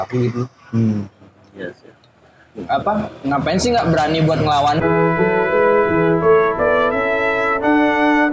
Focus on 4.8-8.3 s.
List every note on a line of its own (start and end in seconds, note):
4.80 5.15 E3
4.80 7.59 E4
4.80 5.15 G#4
4.80 6.19 B4
5.17 5.51 F#3
5.17 5.48 A4
5.48 5.86 G#3
5.48 5.83 B4
5.85 6.22 E3
5.85 6.20 G#4
6.20 6.57 A3
6.20 8.32 A4
6.20 6.56 C#5
6.58 6.92 B3
6.58 6.90 D5
6.90 7.63 C#4
6.90 7.61 E5
7.59 8.30 D4
7.59 8.32 D4
7.59 8.32 F#5